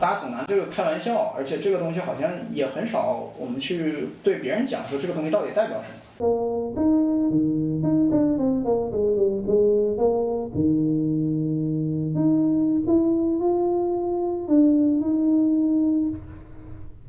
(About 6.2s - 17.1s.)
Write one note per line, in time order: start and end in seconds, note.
6.20 6.74 A#3
6.76 7.30 D#4
7.30 7.82 D#3
7.82 8.09 D#4
8.11 8.38 D4
8.38 8.64 C4
8.64 8.91 A#3
8.92 9.16 G#3
9.16 9.43 G3
9.46 9.97 G#3
9.97 10.51 A#3
10.54 12.14 D#3
12.14 12.82 D#4
12.86 13.39 E4
13.39 14.48 F4
14.48 15.00 D4
15.00 16.08 D#4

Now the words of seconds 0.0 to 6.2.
大家总拿这个开玩笑，而且这个东西好像也很少我们去对别人讲说这个东西到底代表什么。